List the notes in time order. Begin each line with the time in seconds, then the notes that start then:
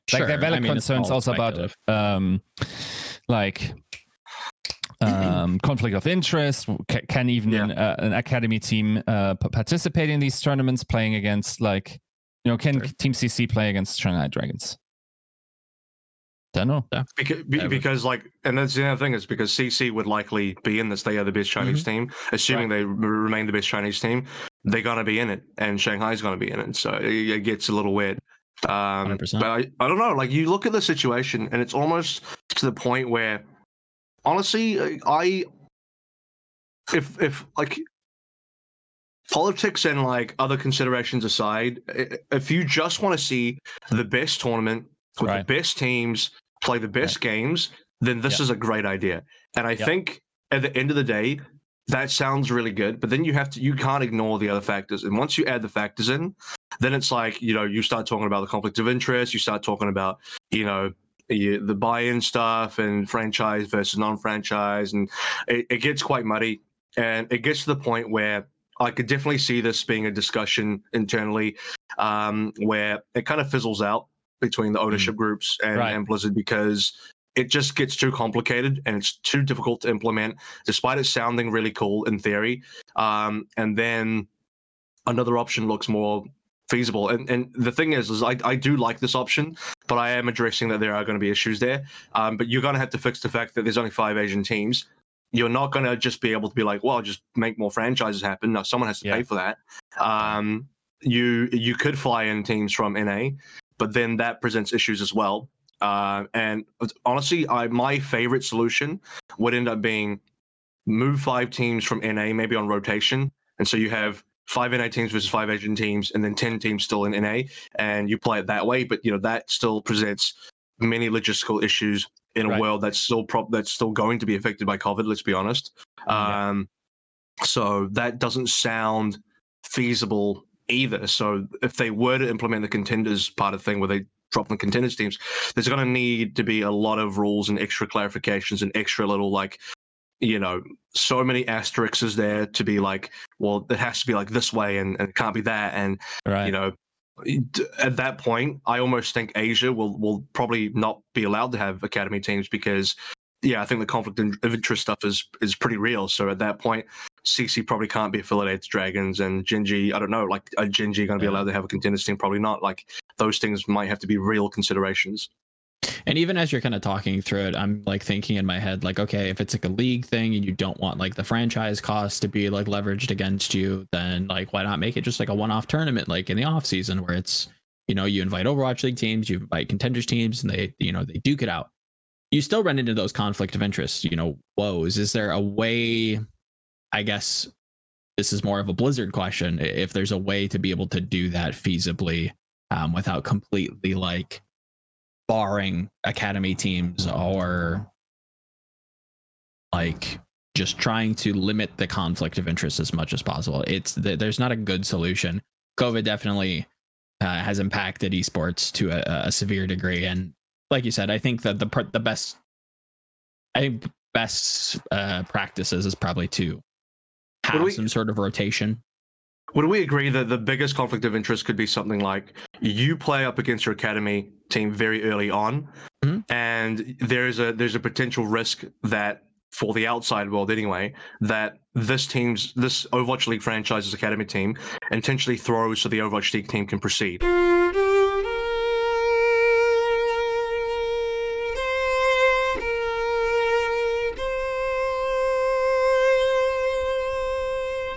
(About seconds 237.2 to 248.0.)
237.21 F4
237.73 G4
238.23 A#4
241.55 C5
242.59 A#4
244.17 C5